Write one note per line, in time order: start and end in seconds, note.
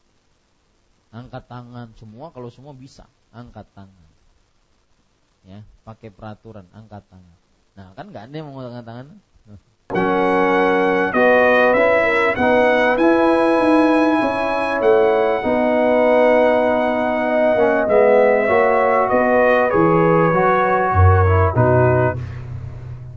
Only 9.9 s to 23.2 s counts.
9.90 11.13 F#3
9.90 11.14 C#4
9.90 11.12 A#4
9.90 11.12 F#5
11.12 11.74 B3
11.12 11.76 F#4
11.12 12.03 B4
11.12 11.73 D#5
11.73 12.35 C#4
11.73 12.37 E4
11.73 12.34 E5
12.03 12.34 A#4
12.35 12.97 B3
12.35 12.98 D#4
12.35 14.19 B4
12.35 12.96 F#5
12.97 13.58 E4
12.97 15.42 E4
12.97 14.81 G#5
13.58 14.20 D#4
14.19 14.81 C#4
14.19 15.41 C#5
14.81 15.42 A3
14.81 17.87 F#5
15.42 17.55 B3
15.42 17.56 D#4
15.42 17.26 B4
17.26 18.46 D#5
17.55 17.86 A#3
17.55 17.87 C#4
17.87 18.48 G#3
17.87 18.48 B3
17.87 19.09 E5
18.46 19.10 A#3
18.46 19.70 F#4
18.46 19.07 C#5
19.08 19.72 B3
19.08 20.92 B4
19.08 19.70 D#5
19.70 20.32 E3
19.70 20.31 G#4
19.70 21.53 C#5
20.32 20.92 F#3
20.32 21.25 F#4
20.92 21.53 F#2
20.92 21.53 A#4
21.26 21.54 E4
21.53 22.16 B2
21.53 22.15 D#4
21.53 22.14 F#4
21.53 22.17 B4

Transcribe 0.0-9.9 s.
Angkat tangan semua kalau semua bisa, angkat tangan. Ya, pakai peraturan angkat tangan. Nah, kan nggak ada yang mau angkat tangan.